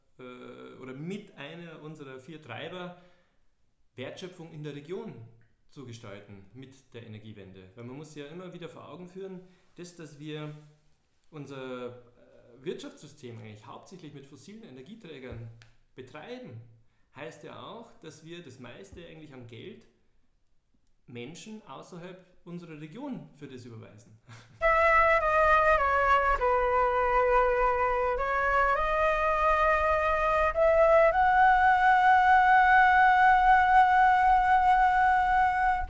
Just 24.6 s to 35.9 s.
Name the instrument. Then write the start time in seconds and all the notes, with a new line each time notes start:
flute
24.61 E5
25.20 D#5
25.77 C#5
26.39 B4
28.17 C#5
28.75 D#5
30.54 E5
31.11 F#5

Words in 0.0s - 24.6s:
äh, oder mit einer unserer vier Treiber, Wertschöpfung in der Region zu gestalten mit der Energiewende. Weil man muss ja immer wieder vor Augen führen, dass, dass wir unser äh, Wirtschaftssystem eigentlich hauptsächlich mit fossilen Energieträgern betreiben, heißt ja auch, dass wir das meiste eigentlich an Geld Menschen außerhalb unserer Region für das überweisen.